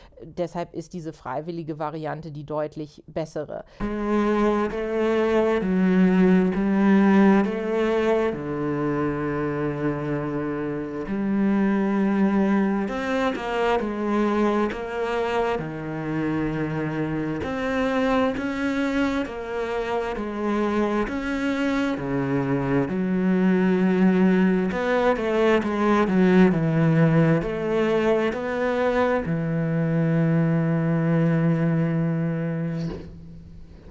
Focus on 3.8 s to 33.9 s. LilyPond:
\new Staff \with { instrumentName = "cello" } { \time 4/4 \tempo 4 = 66 gis4 a4 fis4 g4 | a4 d2. | g2 c'8 ais8 gis4 | ais4 dis2 c'4 |
cis'4 ais4 gis4 cis'4 | cis4 fis2 b8 a8 | gis8 fis8 e4 a4 b4 | e1 | }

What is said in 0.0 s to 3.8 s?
deshalb ist diese freiwillige Variante die deutlich bessere.